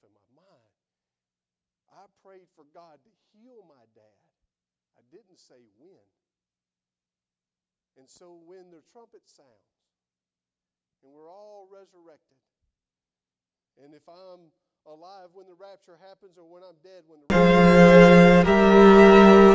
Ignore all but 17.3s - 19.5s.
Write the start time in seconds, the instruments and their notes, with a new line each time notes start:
17.30 cello F3, viola G#4, violin C5 F5
18.43 cello G3, viola G4, violin A#4 E5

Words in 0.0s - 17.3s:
in my. I prayed for God to heal my dad. I didn't say when. And so when the trumpet sounds and we're all resurrected, and if I'm alive when the rapture happens or when I'm dead when the